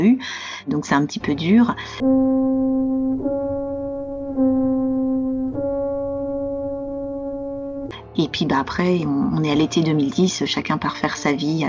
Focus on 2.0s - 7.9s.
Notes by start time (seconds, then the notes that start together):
2.00 C4
3.21 C#4
4.35 C4
5.53 C#4